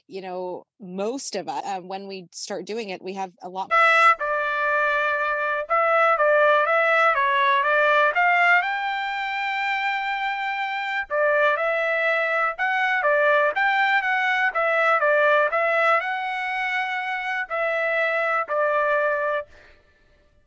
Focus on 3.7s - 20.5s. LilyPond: \new Staff \with { instrumentName = "trumpet" } { \time 4/4 \tempo 4 = 122 e''4 d''2. | e''4 d''4 e''4 cis''4 | d''4 f''4 g''2~ | g''2. d''4 |
e''2 fis''4 d''4 | g''4 fis''4 e''4 d''4 | e''4 fis''2. | e''2 d''2 | }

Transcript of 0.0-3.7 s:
You know, most of us, uh, when we start doing it, we have a lot